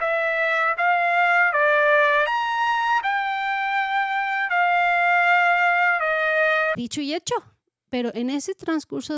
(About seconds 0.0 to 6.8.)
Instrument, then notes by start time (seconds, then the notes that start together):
trumpet
0.00 E5
0.77 F5
1.52 D5
2.26 A#5
3.03 G5
4.50 F5
5.99 D#5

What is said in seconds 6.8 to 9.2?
dicho y hecho, pero en ese transcurso